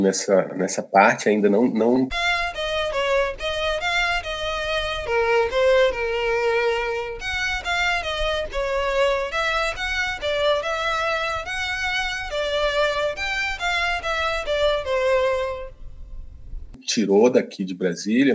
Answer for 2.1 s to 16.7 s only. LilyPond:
\new Staff \with { instrumentName = "violin" } { \time 4/4 \tempo 4 = 141 f''4 dis''4 cis''4 dis''4 | f''4 dis''2 ais'4 | c''4 ais'2. | fis''4 f''4 dis''4 cis''4~ |
cis''4 e''4 fis''4 d''4 | e''2 fis''2 | d''2 g''4 f''4 | e''4 d''4 c''2 | }